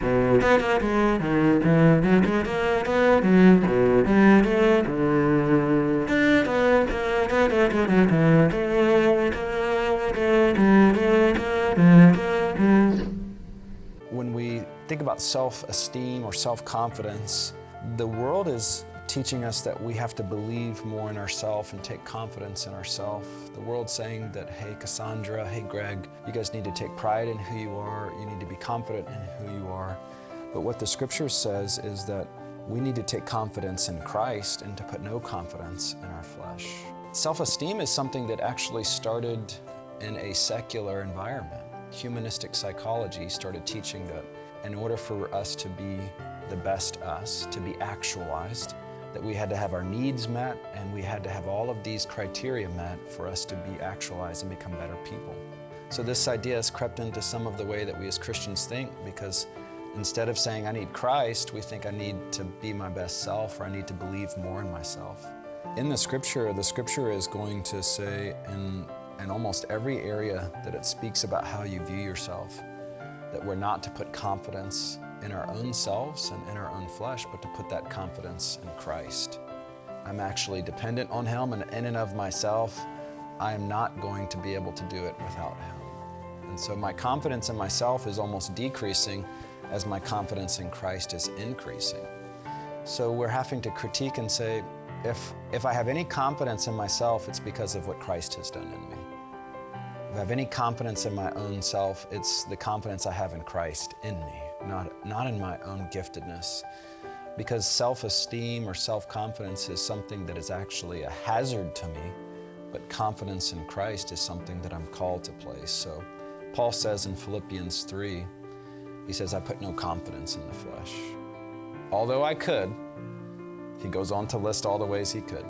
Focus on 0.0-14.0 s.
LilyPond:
\new Staff \with { instrumentName = "cello" } { \time 4/4 \tempo 4 = 148 b,4 b8 ais8 gis4 dis4 | e4 fis8 gis8 ais4 b4 | fis4 b,4 g4 a4 | d2. d'4 |
b4 ais4 b8 a8 gis8 fis8 | e4 a2 ais4~ | ais4 a4 g4 a4 | ais4 f4 ais4 g4 | }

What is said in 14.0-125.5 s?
When we think about self esteem or self confidence, the world is teaching us that we have to believe more in ourselves and take confidence in ourselves. The world's saying that, hey, Cassandra, hey, Greg, you guys need to take pride in who you are, you need to be confident in who you are. But what the scripture says is that we need to take confidence in Christ and to put no confidence in our flesh. Self esteem is something that actually started in a secular environment. Humanistic psychology started teaching that in order for us to be the best us, to be actualized, that we had to have our needs met and we had to have all of these criteria met for us to be actualized and become better people. So, this idea has crept into some of the way that we as Christians think because Instead of saying, I need Christ, we think I need to be my best self or I need to believe more in myself. In the scripture, the scripture is going to say in, in almost every area that it speaks about how you view yourself, that we're not to put confidence in our own selves and in our own flesh, but to put that confidence in Christ. I'm actually dependent on Him, and in and of myself, I am not going to be able to do it without Him. And so my confidence in myself is almost decreasing as my confidence in Christ is increasing. So we're having to critique and say, if, if I have any confidence in myself, it's because of what Christ has done in me. If I have any confidence in my own self, it's the confidence I have in Christ in me, not, not in my own giftedness. Because self esteem or self confidence is something that is actually a hazard to me, but confidence in Christ is something that I'm called to place. So Paul says in Philippians 3, he says, I put no confidence in the flesh. Although I could, he goes on to list all the ways he could.